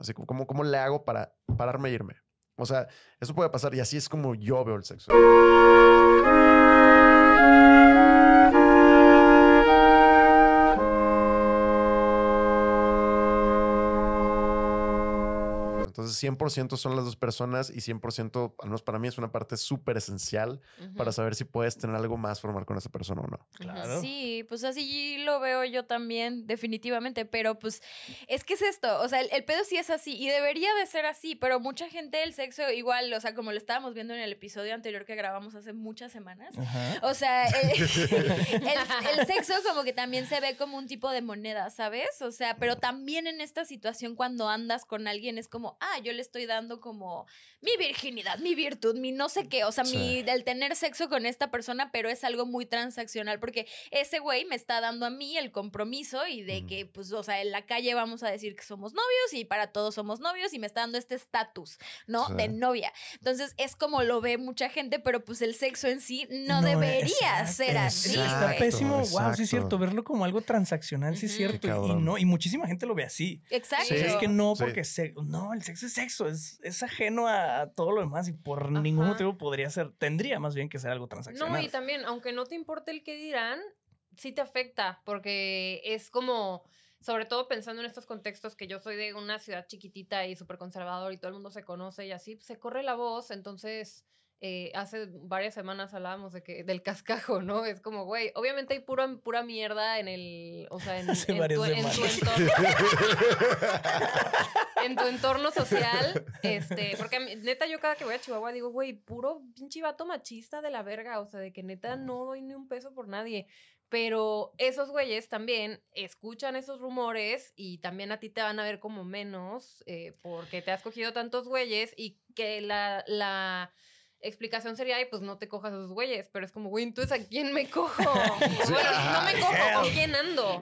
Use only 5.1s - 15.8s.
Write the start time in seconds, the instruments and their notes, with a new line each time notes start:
5.10 bassoon A#3, clarinet F4, oboe A#4, flute C#5
6.22 bassoon C4, clarinet D#4, oboe G#4, flute D#5
7.36 clarinet C#4, bassoon C#4, flute F5
7.93 clarinet D#4, flute F#5
8.50 bassoon D4, clarinet F4, oboe A#4, flute G#5
9.64 clarinet D#4, bassoon D#4, flute G5
10.75 bassoon G#3, oboe C5, flute G#5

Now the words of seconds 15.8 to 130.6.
Entonces, 100% son las dos personas y 100%, al menos para mí, es una parte súper esencial para saber si puedes tener algo más formal con esa persona o no. Claro. Sí, pues así lo veo yo también, definitivamente, pero pues es que es esto, o sea, el, el pedo sí es así y debería de ser así, pero mucha gente el sexo igual, o sea, como lo estábamos viendo en el episodio anterior que grabamos hace muchas semanas, o sea, el, el- el sexo como que también se ve como un tipo de moneda, ¿sabes? O sea, pero también también en esta situación cuando andas con alguien es como, ah, yo le estoy dando como mi virginidad, mi virtud, mi no sé qué, o sea, mi del tener sexo con esta persona, pero es algo muy transaccional porque ese güey me está dando a mí el compromiso y de que, pues, o sea, en la calle vamos a decir que somos novios y para todos somos novios y me está dando este estatus, ¿no? De novia. Entonces es como lo ve mucha gente, pero pues el sexo en sí no, debería ser así. Está pésimo, wow, sí es cierto, verlo como algo transaccional, sí es cierto. Y, no, y muchísima gente lo ve así. Exacto. Es que no, porque no, el sexo es sexo, es, es ajeno a, todo lo demás y por ningún motivo podría ser, tendría más bien que ser algo transaccional. No, y también, aunque no te importe el que dirán, sí te afecta, porque es como sobre todo pensando en estos contextos que yo soy de una ciudad chiquitita y súper conservador y todo el mundo se conoce y así, se corre la voz, entonces eh, hace varias semanas hablábamos de que del cascajo, ¿no? Es como, güey, obviamente hay pura, pura mierda en el, o sea, en, tu, entorno. en tu entorno social, este, porque neta yo cada que voy a Chihuahua digo, güey, puro pinche vato machista de la verga, o sea, de que neta no doy ni un peso por nadie. Pero esos güeyes también escuchan esos rumores y también a ti te van a ver como menos eh, porque te has cogido tantos güeyes y que la, la explicación sería, ay, pues no te cojas a esos güeyes, pero es como, güey, entonces ¿a quién me cojo? bueno, no me cojo, ¿con quién ando?